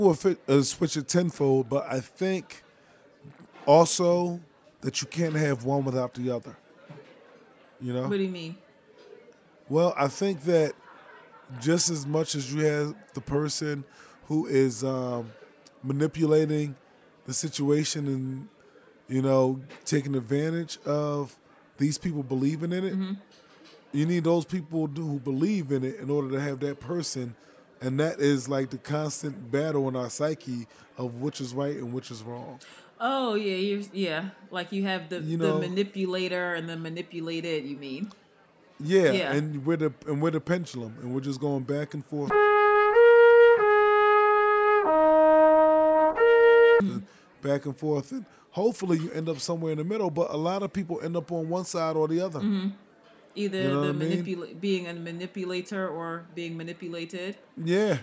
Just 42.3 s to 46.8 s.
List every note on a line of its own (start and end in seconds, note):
42.30 42.93 G#4
42.93 43.57 A#4
43.58 44.85 G#4
44.85 46.14 D#4
46.16 46.80 A#4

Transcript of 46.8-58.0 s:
and Mm-hmm. back and forth, and hopefully you end up somewhere in the middle. But a lot of people end up on one side or the other. Mm-hmm. Either You know the mean? manipula- being a manipulator or being manipulated. Yeah,